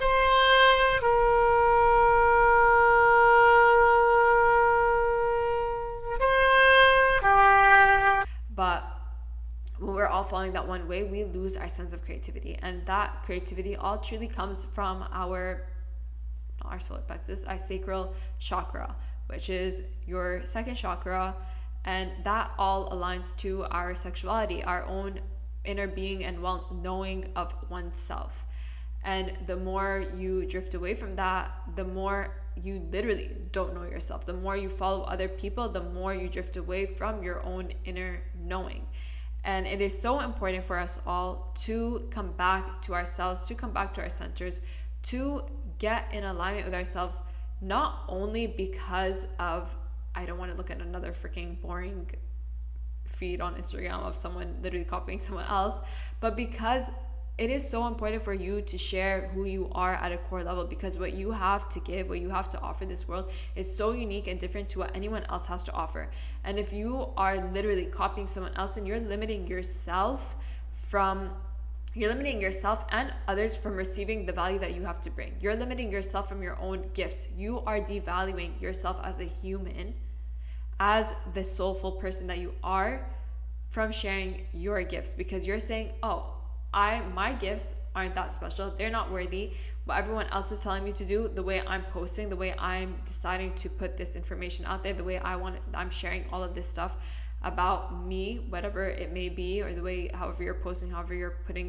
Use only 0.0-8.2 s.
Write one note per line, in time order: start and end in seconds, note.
0.00 1.02 C5
1.02 6.19 A#4
6.19 7.22 C5
7.22 8.25 G4